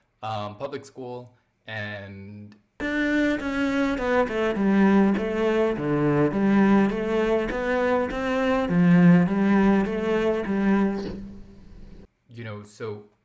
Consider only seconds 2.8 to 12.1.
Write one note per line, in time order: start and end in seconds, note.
2.80 3.39 D4
3.40 3.97 C#4
3.97 4.27 B3
4.28 4.55 A3
4.55 5.13 G3
5.17 5.76 A3
5.76 6.31 D3
6.31 6.90 G3
6.90 7.48 A3
7.50 8.09 B3
8.10 8.68 C4
8.68 9.27 F3
9.27 9.85 G3
9.85 10.43 A3
10.46 11.04 G3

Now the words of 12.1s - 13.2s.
you know, so